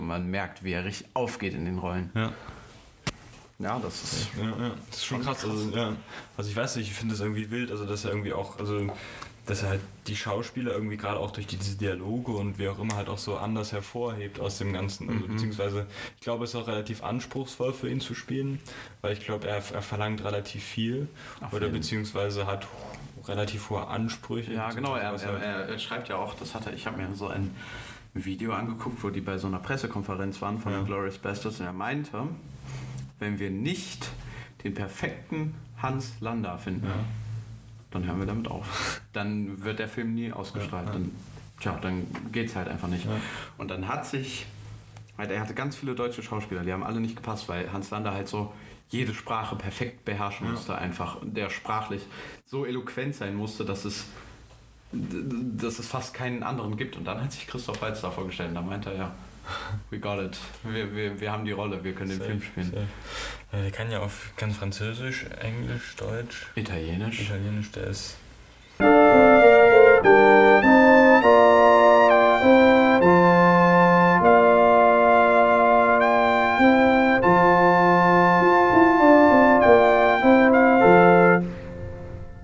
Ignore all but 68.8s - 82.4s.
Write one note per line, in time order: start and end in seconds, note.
68.80 69.10 D4
68.80 69.41 A4
68.80 69.71 D5
68.80 70.00 F5
69.12 69.41 C4
69.41 69.70 A#3
69.41 70.01 A#4
69.70 70.00 A3
69.70 70.01 C5
70.01 70.62 G3
70.01 70.62 D4
70.01 70.61 A#4
70.01 70.62 G5
70.62 71.21 C4
70.62 71.23 D#4
70.62 71.22 C5
70.62 71.21 A5
71.21 72.41 A#3
71.21 72.41 F4
71.21 72.40 D5
71.21 72.09 A#5
72.09 73.00 G5
72.40 73.00 C4
72.40 73.01 E4
72.40 74.20 C5
73.00 74.20 F3
73.00 76.62 F4
73.00 74.21 A5
74.20 76.58 A#3
74.20 76.61 D5
74.20 76.00 F5
76.00 77.20 G5
76.58 77.18 C4
76.58 77.21 E4
76.58 78.99 C5
77.21 78.40 F3
77.21 80.21 F4
77.21 79.60 A5
78.40 78.70 F4
78.73 78.99 E4
78.99 79.29 D4
78.99 80.19 D5
79.31 79.60 C4
79.60 80.22 A#3
79.60 80.50 G5
80.21 80.82 C4
80.21 80.80 E4
80.21 81.42 C5
80.52 81.42 F5
80.80 81.44 F3
80.80 81.40 A4